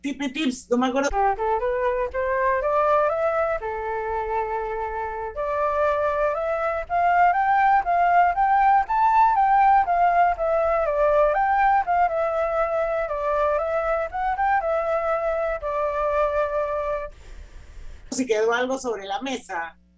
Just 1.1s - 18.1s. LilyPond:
\new Staff \with { instrumentName = "flute" } { \time 4/4 \tempo 4 = 120 g'8 a'8 b'4 c''4 d''4 | e''4 a'2.~ | a'8 d''2 e''4 f''8~ | f''8 g''4 f''4 g''4 a''8~ |
a''8 g''4 f''4 e''4 d''8~ | d''8 g''4 f''8 e''2 | d''4 e''4 fis''8 g''8 e''4~ | e''4 d''2. | }